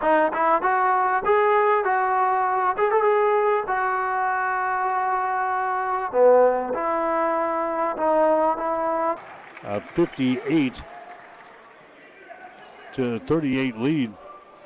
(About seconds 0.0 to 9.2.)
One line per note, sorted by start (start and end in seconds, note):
0.01 0.32 D#4
0.33 0.62 E4
0.62 1.23 F#4
1.25 1.84 G#4
1.84 2.76 F#4
2.77 2.91 G#4
2.91 3.03 A4
3.03 3.64 G#4
3.67 6.12 F#4
6.12 6.73 B3
6.73 7.96 E4
7.96 8.57 D#4
8.57 9.17 E4